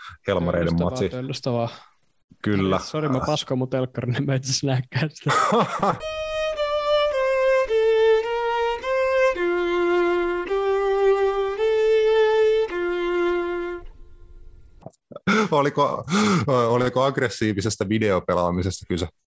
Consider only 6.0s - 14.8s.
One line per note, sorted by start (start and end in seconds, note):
6.00 6.56 D#5
6.56 7.11 D5
7.12 7.67 C5
7.68 8.23 A4
8.23 8.79 A#4
8.82 9.35 C5
9.35 10.46 F4
10.47 11.57 G4
11.57 12.68 A4
12.70 13.81 F4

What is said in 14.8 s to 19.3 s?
oliko, oliko aggressiivisesta videopelaamisesta kyse?